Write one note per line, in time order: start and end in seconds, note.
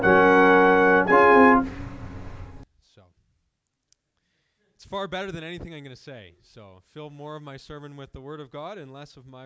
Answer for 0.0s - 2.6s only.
0.00 1.09 F#3
0.00 1.09 C#4
0.00 1.06 A#4
0.00 1.06 F#5
1.06 1.34 C#4
1.06 1.63 F4
1.06 1.59 G#4
1.06 1.59 G#5
1.34 1.60 C4